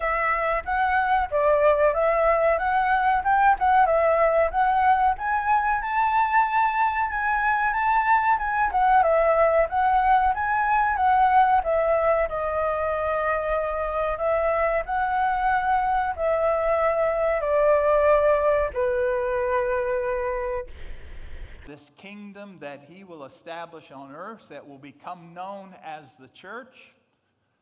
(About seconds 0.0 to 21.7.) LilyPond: \new Staff \with { instrumentName = "flute" } { \time 4/4 \tempo 4 = 93 e''4 fis''4 d''4 e''4 | fis''4 g''8 fis''8 e''4 fis''4 | gis''4 a''2 gis''4 | a''4 gis''8 fis''8 e''4 fis''4 |
gis''4 fis''4 e''4 dis''4~ | dis''2 e''4 fis''4~ | fis''4 e''2 d''4~ | d''4 b'2. | }